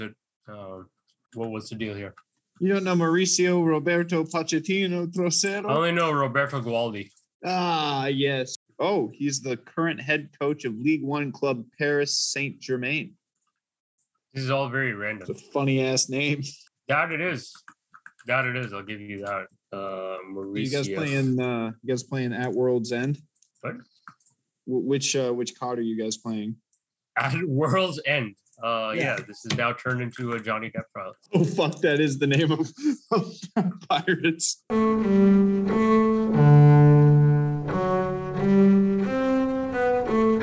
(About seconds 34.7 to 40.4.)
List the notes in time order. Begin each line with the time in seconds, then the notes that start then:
34.70 A3
35.02 G3
35.71 A3
36.34 D3
37.71 F#3
38.40 G3
39.05 C4
39.73 B3
40.08 A3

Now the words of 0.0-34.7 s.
it? Um, what was the deal here? You don't know Mauricio Roberto Pochettino I Trossero? only know Roberto Gualdi. Ah, yes. Oh, he's the current head coach of League One club Paris Saint Germain. This is all very It's a random. funny ass name. That it is. That it is. I'll give you that. Uh, Mauricio. You guys playing? Uh, you guys playing at World's End? What? Wh- Which uh, which card are you guys playing? at World's End. Uh, Yeah. yeah. This is now turned into a Johnny Depp trial. Oh fuck, that is the name of, of Pirates.